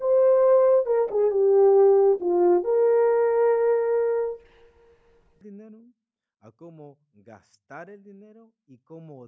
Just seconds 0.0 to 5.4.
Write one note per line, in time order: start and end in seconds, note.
0.00 0.86 C5
0.86 1.08 A#4
1.10 1.30 G#4
1.30 2.19 G4
2.20 2.64 F4
2.64 4.40 A#4